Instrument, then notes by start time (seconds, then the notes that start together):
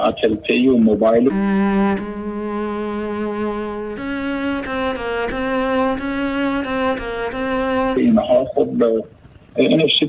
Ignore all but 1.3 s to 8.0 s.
cello
1.30 G3
1.98 G#3
3.97 C#4
4.66 C4
4.95 A#3
5.31 C4
5.98 C#4
6.64 C4
6.98 A#3
7.32 C4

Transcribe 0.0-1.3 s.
Apple Pay و موبایل و